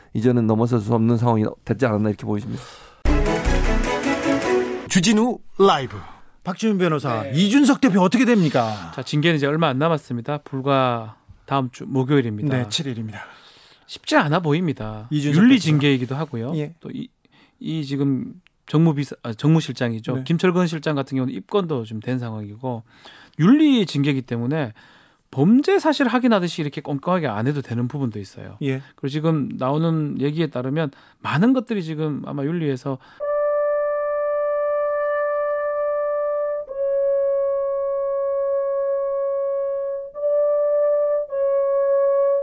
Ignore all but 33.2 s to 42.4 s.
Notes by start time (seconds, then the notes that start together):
33.20 D5
36.67 C#5
40.14 D5
41.29 C#5